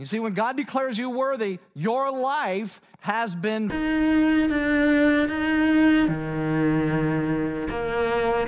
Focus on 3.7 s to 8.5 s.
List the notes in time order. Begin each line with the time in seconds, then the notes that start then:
3.70 D#4
4.49 D4
5.28 D#4
6.08 D#3
7.69 A#3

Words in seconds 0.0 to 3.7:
you see, when God declares you worthy, your life has been